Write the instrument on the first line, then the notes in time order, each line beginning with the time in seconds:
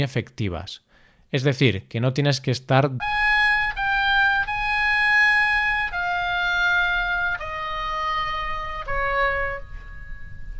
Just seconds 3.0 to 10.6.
oboe
3.00 G#5
3.76 G5
4.47 G#5
5.92 F5
7.39 D#5
8.86 C#5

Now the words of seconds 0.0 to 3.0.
efectivas. Es decir, que no tienes que estar